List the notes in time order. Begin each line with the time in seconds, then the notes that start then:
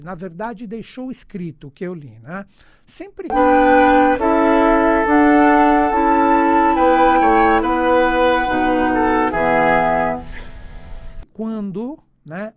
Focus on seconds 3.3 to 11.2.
3.30 B3 D4 B4 G5
4.16 C#4 E4 A4 E5
5.05 D4 F#5
5.91 C#4 E4 A5
6.75 B3 B4 G5
7.20 A3 C#5
7.61 B3 B4 F#5
8.46 B2 D#4
8.94 A4
9.31 E3 B3 G#4 E5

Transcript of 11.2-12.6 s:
quando né,